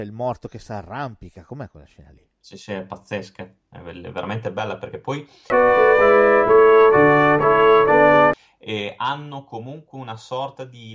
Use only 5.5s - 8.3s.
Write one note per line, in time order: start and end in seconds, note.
5.50 5.74 B3
5.50 5.97 F#4
5.50 6.46 B4
5.50 6.46 D5
5.75 5.97 A3
5.97 6.44 G#3
5.97 6.91 E4
6.46 6.93 A3
6.46 8.10 A4
6.46 6.91 C#5
6.91 7.38 D3
6.91 7.39 F#4
6.91 7.38 D5
7.38 7.85 A3
7.38 7.86 E4
7.38 7.86 C#5
7.86 8.33 B3
7.86 8.33 D4
7.86 8.33 D5
8.10 8.33 G#4